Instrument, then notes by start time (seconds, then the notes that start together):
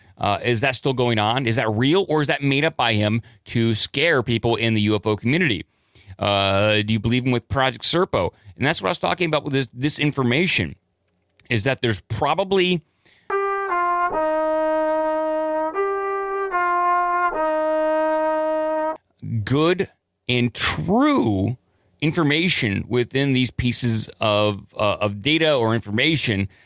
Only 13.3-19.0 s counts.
trombone
13.30 G4
13.69 F4
14.13 D#4
15.73 G4
16.51 F4
17.33 D#4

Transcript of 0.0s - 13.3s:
uh, is that still going on? Is that real, or is that made up by him to scare people in the UFO community? Uh, do you believe him with Project Serpo? And that's what I was talking about with this information. Is that there's probably